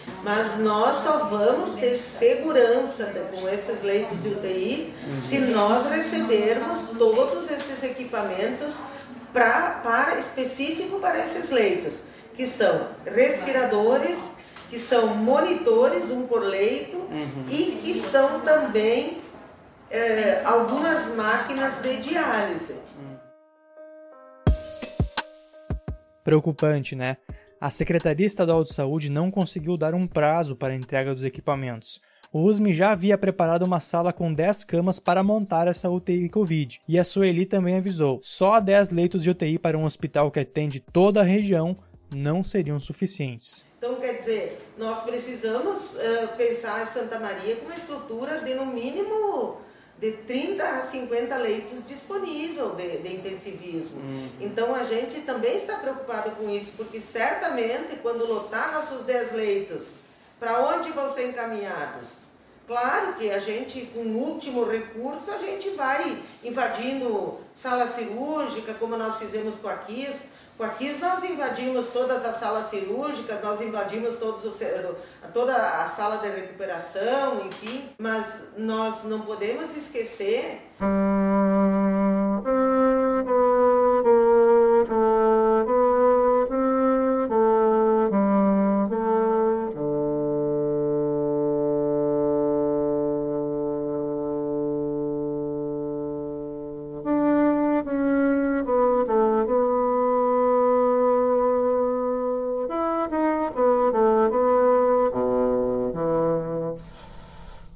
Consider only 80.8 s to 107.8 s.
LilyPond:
\new Staff \with { instrumentName = "bassoon" } { \time 4/4 \tempo 4 = 74 g2 c'4 b4 | ais4 a4 b4 c'4 | a4 g4 a4 d4~ | d1~ |
d1 | d'4 cis'4 b8 a8 b4~ | b2. e'8 dis'8 | b8 a8 b4 b,4 e4 | }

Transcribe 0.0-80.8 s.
mas nós só vamos ter segurança com esses leitos de UTI uhum. se nós recebermos todos esses equipamentos pra, para específico para esses leitos, que são respiradores, que são monitores, um por leito, uhum. e que são também é, algumas máquinas de diálise. Preocupante, né? A Secretaria Estadual de Saúde não conseguiu dar um prazo para a entrega dos equipamentos. O USME já havia preparado uma sala com 10 camas para montar essa UTI Covid, e a Sueli também avisou: só 10 leitos de UTI para um hospital que atende toda a região não seriam suficientes. Então, quer dizer, nós precisamos uh, pensar Santa Maria com uma estrutura de, no mínimo, de 30 a 50 leitos disponíveis de, de intensivismo. Uhum. Então a gente também está preocupado com isso, porque certamente quando lotar nossos 10 leitos, para onde vão ser encaminhados? Claro que a gente, com o último recurso, a gente vai invadindo sala cirúrgica, como nós fizemos com a KISS, com KISS nós invadimos todas as salas cirúrgicas, nós invadimos todos os, toda a sala de recuperação, enfim, mas nós não podemos esquecer